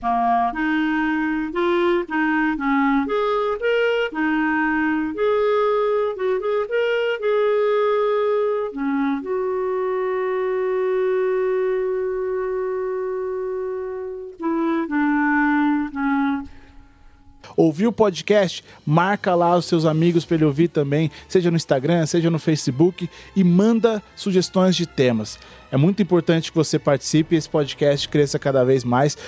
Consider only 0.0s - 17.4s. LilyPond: \new Staff \with { instrumentName = "clarinet" } { \time 4/4 \tempo 4 = 117 ais4 dis'2 f'4 | dis'4 cis'4 gis'4 ais'4 | dis'2 gis'2 | fis'8 gis'8 ais'4 gis'2~ |
gis'4 cis'4 fis'2~ | fis'1~ | fis'1 | e'4 d'2 cis'4 | }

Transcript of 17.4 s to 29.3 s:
Ouviu o podcast? Marca lá os seus amigos pra ele ouvir também, seja no Instagram, seja no Facebook e manda sugestões de temas. É muito importante que você participe e esse podcast cresça cada vez mais.